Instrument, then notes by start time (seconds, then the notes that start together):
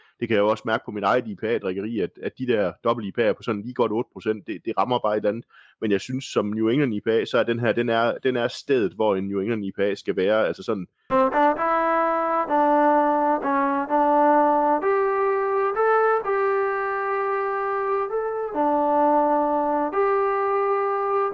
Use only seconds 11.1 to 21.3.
trombone
11.10 C4
11.33 D4
11.57 E4
12.48 D4
13.42 C#4
13.88 D4
14.81 G4
15.74 A4
16.24 G4
18.09 A4
18.53 D4
19.92 G4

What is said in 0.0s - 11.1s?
det kan jeg jo også mærke på min eget IPA-drikkeri, at, at de der dobbelt IPA'er på sådan lige godt 8%, det, det rammer bare et andet. Men jeg synes, som New England IPA, så er den her, den er, den er stedet, hvor en New England IPA skal være, altså sådan